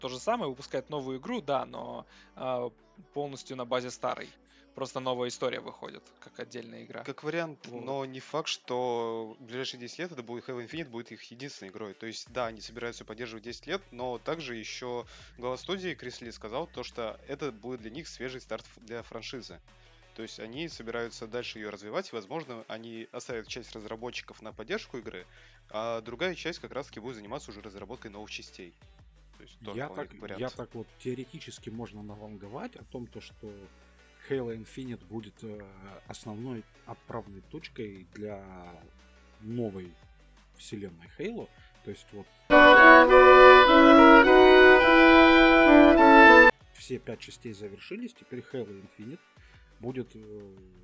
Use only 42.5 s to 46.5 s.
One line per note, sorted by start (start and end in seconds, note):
42.50 43.65 B3
42.50 42.78 D4
42.50 43.05 F#4
42.50 42.75 B4
42.75 43.06 E4
42.75 43.04 C#5
43.06 43.64 F#4
43.06 43.95 B4
43.06 43.67 D5
43.65 44.25 C#4
43.65 44.22 E4
43.65 44.22 E5
43.97 44.25 A#4
44.22 44.82 D#4
44.22 44.80 F#4
44.22 45.98 B4
44.22 44.79 F#5
44.79 45.65 E4
44.79 46.50 E4
44.79 45.94 G5
45.65 45.94 D4
45.96 46.26 C#4
45.96 46.50 A4
45.96 46.50 A5
46.26 46.50 B3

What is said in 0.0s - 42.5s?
то же самое, выпускают новую игру, да, но э, полностью на базе старой. Просто новая история выходит, как отдельная игра. Как вариант, вот. но не факт, что в ближайшие 10 лет это будет Halo Infinite будет их единственной игрой. То есть, да, они собираются поддерживать 10 лет, но также еще глава студии Крисли сказал то, что это будет для них свежий старт для франшизы. То есть они собираются дальше ее развивать, и, возможно, они оставят часть разработчиков на поддержку игры, а другая часть как раз-таки будет заниматься уже разработкой новых частей. То есть я, так, я так вот теоретически можно наванговать о том, то, что Halo Infinite будет э, основной отправной точкой для новой вселенной Halo. То есть вот